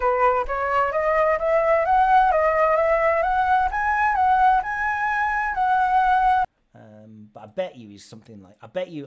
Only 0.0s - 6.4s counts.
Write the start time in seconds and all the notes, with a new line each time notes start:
0.00 B4
0.47 C#5
0.92 D#5
1.38 E5
1.85 F#5
2.31 D#5
2.76 E5
3.22 F#5
3.71 G#5
4.15 F#5
4.63 G#5
5.54 F#5